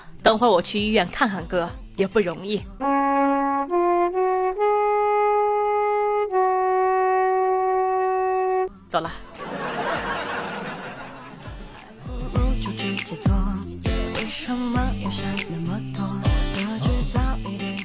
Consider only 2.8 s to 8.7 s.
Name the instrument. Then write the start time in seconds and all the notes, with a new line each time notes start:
saxophone
2.80 C#4
3.67 F4
4.10 F#4
4.55 G#4
6.27 F#4